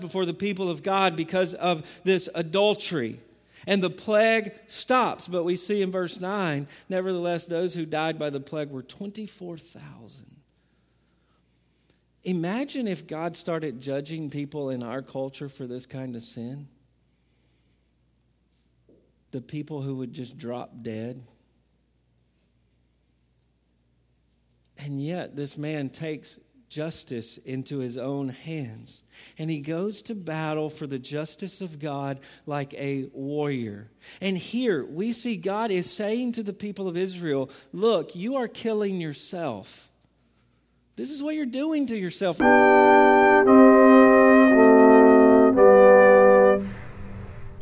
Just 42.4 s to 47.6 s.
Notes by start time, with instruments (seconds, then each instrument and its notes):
42.40 tuba B3, trombone D4, horn G4, trumpet G5
43.45 trombone C4, tuba C4, trumpet D#5
44.48 trombone A3, horn F#4
45.52 tuba G3, trombone B3, horn G4, trumpet D5